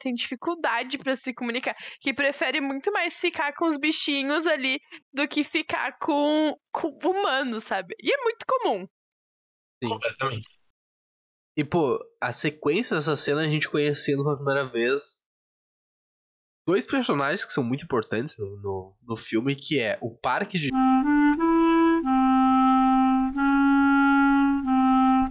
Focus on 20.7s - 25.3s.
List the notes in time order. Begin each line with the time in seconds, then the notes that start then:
20.70 C4
21.02 D4
21.36 E4
22.02 C4
23.32 C#4
24.62 C4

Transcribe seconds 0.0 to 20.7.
Tem dificuldade para se comunicar, que prefere muito mais ficar com os bichinhos ali do que ficar com, com humanos, sabe? E é muito comum. Sim. Completamente. E, pô, a sequência dessa cena a gente conhecendo pela primeira vez dois personagens que são muito importantes no, no, no filme, que é o parque de